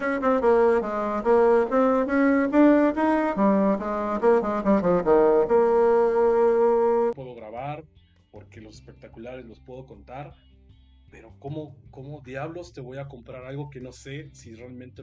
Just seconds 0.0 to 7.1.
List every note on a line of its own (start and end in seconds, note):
0.00 0.20 C#4
0.21 0.41 C4
0.41 0.81 A#3
0.81 1.23 G#3
1.23 1.65 A#3
1.70 2.06 C4
2.06 2.48 C#4
2.51 2.93 D4
2.95 3.36 D#4
3.36 3.78 G3
3.78 4.20 G#3
4.21 4.41 A#3
4.41 4.62 G#3
4.63 4.81 G3
4.81 5.02 F3
5.04 5.46 D#3
5.48 7.13 A#3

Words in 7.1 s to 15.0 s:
puedo grabar, porque los espectaculares los puedo contar, pero ¿cómo, cómo diablos te voy a comprar algo que no sé si realmente